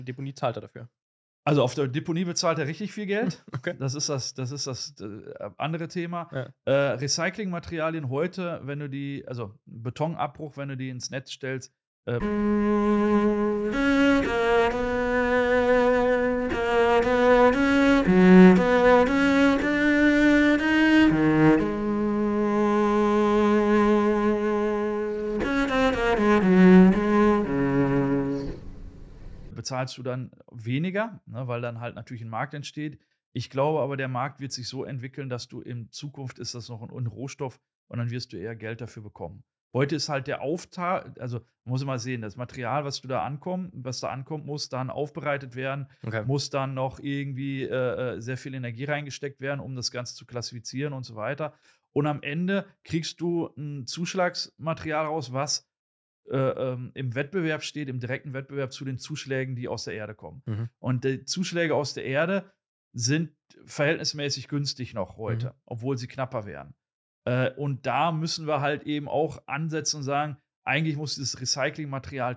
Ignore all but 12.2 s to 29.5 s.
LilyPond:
\new Staff \with { instrumentName = "cello" } { \time 4/4 \tempo 4 = 118 gis2. cis'4 | ais4 b2.~ | b8 ais4 b4 cis'4 fis8~ | fis8 b4 cis'4 d'4.~ |
d'8 dis'4 dis4 gis4.~ | gis1~ | gis2 cis'8 c'8 ais8 gis8 | fis4 gis4 cis2 | }